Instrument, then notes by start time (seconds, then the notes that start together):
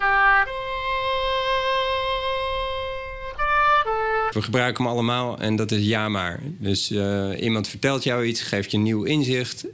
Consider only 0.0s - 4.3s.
oboe
0.00 G4
0.46 C5
3.37 D5
3.85 A4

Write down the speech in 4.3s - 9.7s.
We gebruiken hem allemaal en dat is ja maar. Dus eh, iemand vertelt jou iets, geeft je nieuw inzicht...